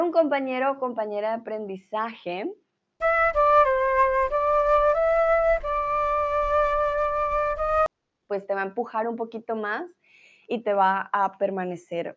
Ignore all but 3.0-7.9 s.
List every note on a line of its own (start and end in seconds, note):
3.01 3.33 E5
3.33 3.64 D5
3.64 4.29 C5
4.30 4.94 D5
4.94 5.59 E5
5.62 7.57 D5
7.57 7.86 D#5